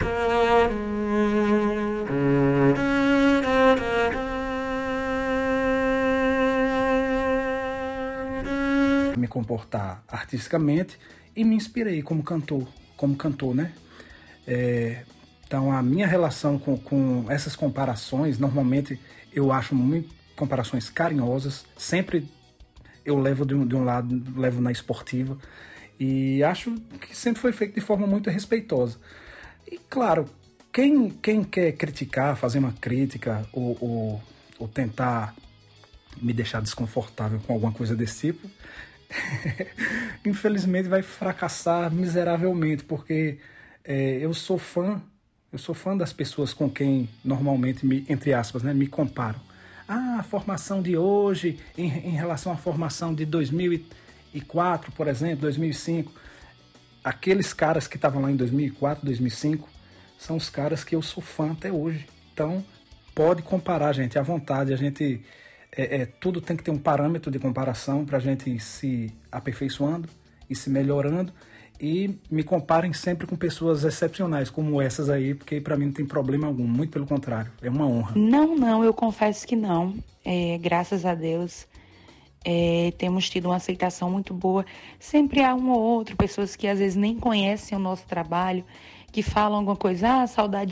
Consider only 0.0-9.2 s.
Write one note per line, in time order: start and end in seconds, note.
0.02 0.69 A#3
0.69 2.07 G#3
2.08 2.76 C#3
2.76 3.43 C#4
3.43 3.77 C4
3.77 4.12 A#3
4.13 8.44 C4
8.44 9.13 C#4